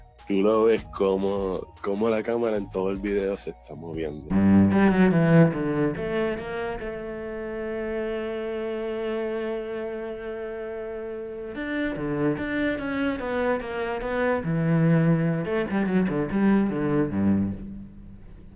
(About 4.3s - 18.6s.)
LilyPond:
\new Staff \with { instrumentName = "cello" } { \time 4/4 \tempo 4 = 145 g,4 g8 fis8 e4 d4 | a4 ais4 a2~ | a1~ | a1~ |
a4. d'4 d4 d'8~ | d'8 cis'4 b4 ais4 b8~ | b8 e2~ e8 a8 g8 | fis8 d8 g4 d4 g,4 | }